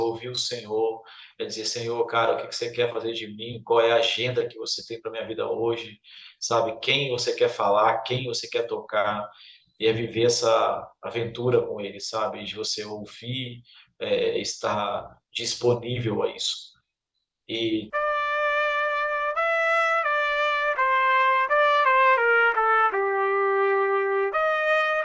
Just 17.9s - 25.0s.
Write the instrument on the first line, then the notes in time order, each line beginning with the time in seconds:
trumpet
17.93 D5
19.35 E5
20.03 D5
20.76 C5
21.49 D5
21.84 C5
22.17 A#4
22.55 A4
22.92 G4
24.32 D#5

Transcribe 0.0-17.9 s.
ouvir o Senhor, é dizer, Senhor, cara, o que você quer fazer de mim? Qual é a agenda que você tem para minha vida hoje? Sabe, quem você quer falar, quem você quer tocar? E é viver essa aventura com Ele, sabe? De você ouvir, é, estar disponível a isso. E